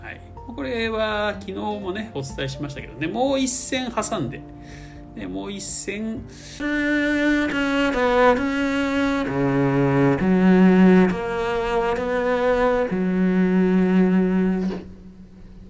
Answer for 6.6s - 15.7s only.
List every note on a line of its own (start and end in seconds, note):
6.60 7.50 D4
7.52 7.93 C#4
7.93 8.37 B3
8.37 9.26 C#4
9.28 10.17 C#3
10.20 11.09 F#3
11.10 11.96 A#3
11.96 12.86 B3
12.91 14.70 F#3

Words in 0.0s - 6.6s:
はい、これは昨日もねお伝えしましたけどねもう一戦挟んで、ね、もう一戦